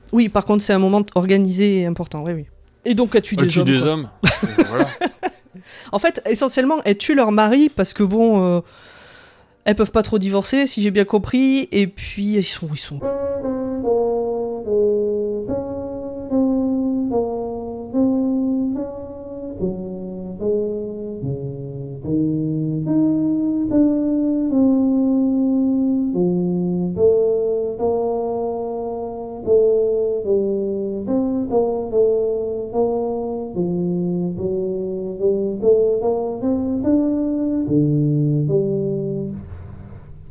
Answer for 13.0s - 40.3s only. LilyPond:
\new Staff \with { instrumentName = "tuba" } { \time 4/4 \tempo 4 = 73 cis'8 c'8 ais4 gis4 cis'4 | c'4 ais4 c'4 cis'4 | fis4 gis4 cis4 dis4 | dis'4 d'4 c'2 |
f4 a4 ais2 | a4 g4 c'8 ais8 a4 | ais4 f4 fis4 g8 a8 | ais8 c'8 d'4 d4 g4 | }